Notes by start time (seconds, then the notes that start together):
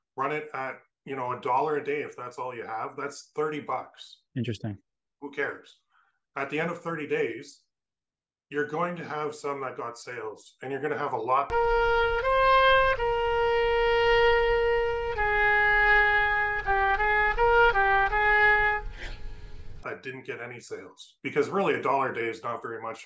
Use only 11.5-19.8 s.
11.50 A#4
12.22 C5
12.97 A#4
15.16 G#4
16.65 G4
16.97 G#4
17.37 A#4
17.73 G4
18.10 G#4